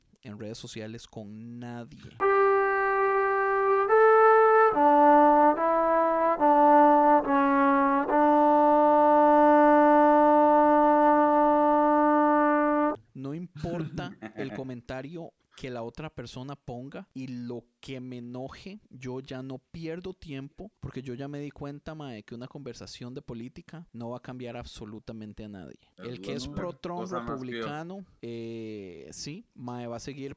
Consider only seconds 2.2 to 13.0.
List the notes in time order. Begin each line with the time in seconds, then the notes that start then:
2.20 G4
3.88 A4
4.74 D4
5.56 E4
6.38 D4
7.24 C#4
8.09 D4